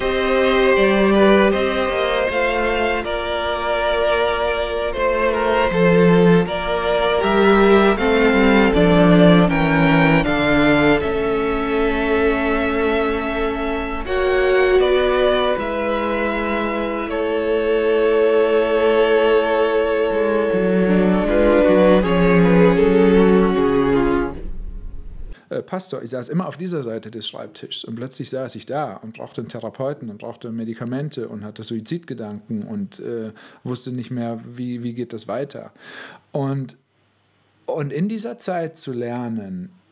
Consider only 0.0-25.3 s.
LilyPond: <<
  \new Staff \with { instrumentName = "violin" } { \time 4/4 \tempo 4 = 79 dis''4 d''4 dis''4 f''4 | d''2~ d''8 c''4.~ | c''8 d''4 e''4 f''4 d''8~ | d''8 g''4 f''4 e''4.~ |
e''2~ e''8 fis''4 d''8~ | d''8 e''2 cis''4.~ | cis''1 | b'4 cis''8 b'8 a'4 gis'4 | }
  \new Staff \with { instrumentName = "violin" } { \time 4/4 c''4. b'8 c''2 | ais'2~ ais'8 c''8 ais'8 a'8~ | a'8 ais'2 a'4.~ | a'8 ais'4 a'2~ a'8~ |
a'2~ a'8 cis''4 b'8~ | b'2~ b'8 a'4.~ | a'1 | f'8 fis'8 gis'4. fis'4 f'8 | }
  \new Staff \with { instrumentName = "viola" } { \time 4/4 g'2. f'4~ | f'1~ | f'4. g'4 c'4 d'8~ | d'8 cis'4 d'4 cis'4.~ |
cis'2~ cis'8 fis'4.~ | fis'8 e'2.~ e'8~ | e'2.~ e'8 d'8~ | d'4 cis'2. | }
  \new Staff \with { instrumentName = "cello" } { \time 4/4 c'4 g4 c'8 ais8 a4 | ais2~ ais8 a4 f8~ | f8 ais4 g4 a8 g8 f8~ | f8 e4 d4 a4.~ |
a2~ a8 ais4 b8~ | b8 gis2 a4.~ | a2~ a8 gis8 fis4 | gis8 fis8 f4 fis4 cis4 | }
>>